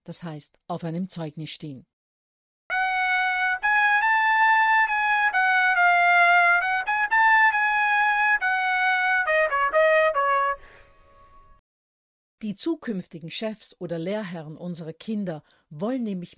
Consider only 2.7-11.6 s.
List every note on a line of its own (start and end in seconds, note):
2.70 3.58 F#5
3.62 4.01 G#5
4.01 4.87 A5
4.87 5.31 G#5
5.32 5.75 F#5
5.75 6.61 F5
6.61 6.83 F#5
6.86 7.08 G#5
7.10 7.52 A5
7.52 8.39 G#5
8.40 9.26 F#5
9.26 9.48 D#5
9.50 9.72 C#5
9.72 10.14 D#5
10.14 10.58 C#5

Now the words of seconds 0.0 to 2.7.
das heißt auf einem Zeugnis stehen.